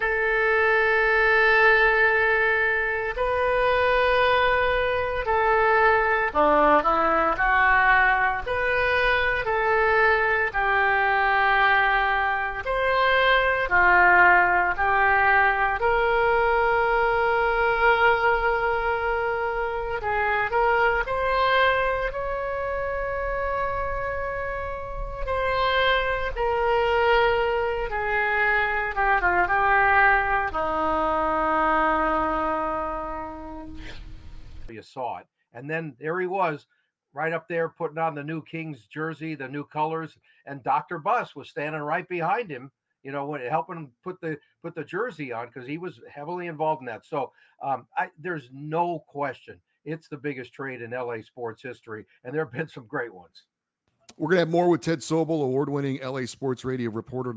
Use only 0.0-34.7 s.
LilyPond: \new Staff \with { instrumentName = "oboe" } { \time 4/4 \tempo 4 = 57 a'2. b'4~ | b'4 a'4 d'8 e'8 fis'4 | b'4 a'4 g'2 | c''4 f'4 g'4 ais'4~ |
ais'2. gis'8 ais'8 | c''4 cis''2. | c''4 ais'4. gis'4 g'16 f'16 | g'4 dis'2. | }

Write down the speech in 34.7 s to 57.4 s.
you saw it. And then there he was, right up there, putting on the new Kings jersey, the new colors, and Dr. Buss was standing right behind him you know, helping him put the put the jersey on because he was heavily involved in that. So um, I, there's no question it's the biggest trade in LA sports history, and there have been some great ones. We're going to have more with Ted Sobel, award winning LA Sports Radio reporter, in